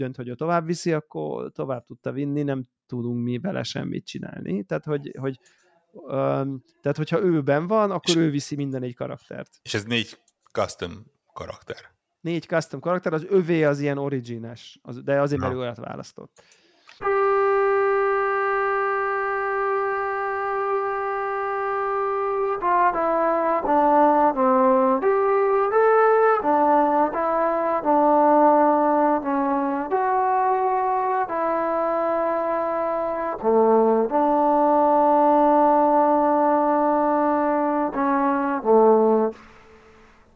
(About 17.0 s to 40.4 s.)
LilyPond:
\new Staff \with { instrumentName = "trombone" } { \time 4/4 \tempo 4 = 86 g'1~ | g'1 | f'8 e'4 d'4 c'4 g'8~ | g'8 a'4 d'4 e'4 d'8~ |
d'4. cis'4 fis'4.~ | fis'8 e'2. a8~ | a8 d'2.~ d'8~ | d'2 cis'4 a4 | }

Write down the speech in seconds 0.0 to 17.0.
dönt, hogy ő tovább viszi, akkor tovább tudta vinni, nem tudunk mi vele semmit csinálni. Tehát, hogy, hogy um, tehát hogyha őben van, akkor ő viszi minden egy karaktert. És ez négy custom karakter. Négy custom karakter, az övé az ilyen origines, az, de azért, mert ő olyat választott.